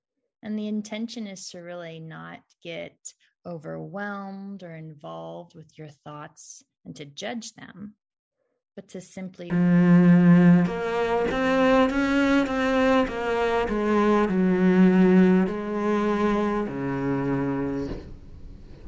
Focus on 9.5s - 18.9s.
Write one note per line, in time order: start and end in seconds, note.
9.50 10.66 F3
10.66 11.26 A#3
11.31 11.89 C4
11.89 12.46 C#4
12.46 13.06 C4
13.08 13.68 A#3
13.68 14.28 G#3
14.28 15.47 F#3
15.47 16.67 G#3
16.67 17.87 C#3